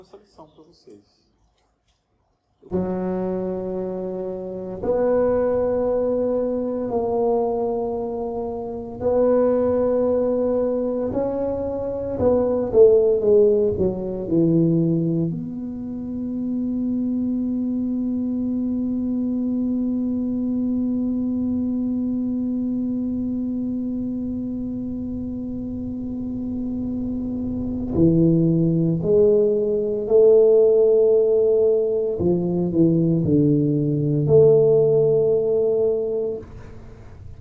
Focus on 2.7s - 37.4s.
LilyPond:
\new Staff \with { instrumentName = "tuba" } { \time 4/4 \tempo 4 = 57 fis2 b2 | ais2 b2 | cis'4 b8 a8 gis8 fis8 e4 | b1~ |
b1~ | b1 | e4 gis4 a2 | f8 e8 d4 a2 | }